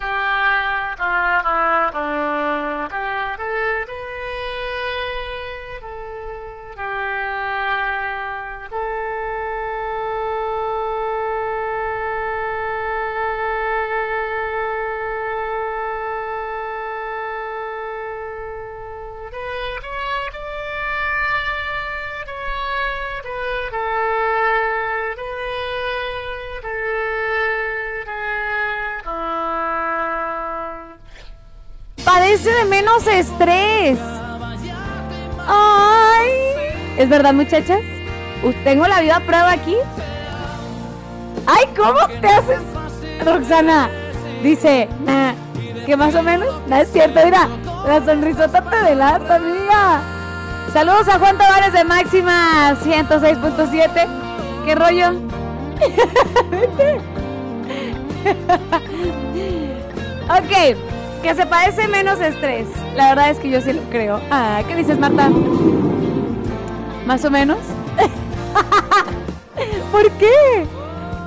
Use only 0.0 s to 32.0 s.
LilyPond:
\new Staff \with { instrumentName = "oboe" } { \time 4/4 \tempo 4 = 62 g'4 f'8 e'8 d'4 g'8 a'8 | b'2 a'4 g'4~ | g'4 a'2.~ | a'1~ |
a'1 | b'8 cis''8 d''2 cis''4 | b'8 a'4. b'4. a'8~ | a'4 gis'4 e'2 | }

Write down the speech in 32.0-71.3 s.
padece de menos estrés Ay, ¿es verdad, muchachas? ¿Tengo la vida a prueba aquí? Ay, ¿cómo te haces, Roxana? Dice, nah, que más o menos, no es cierto, mira, la sonrisota te delata, amiga. Saludos a Juan Tavares de Máxima 106.7. ¿Qué rollo? ok, que se parece menos estrés. La verdad es que yo sí lo creo. Ah, ¿qué dices, Marta? ¿Más o menos? ¿Por qué?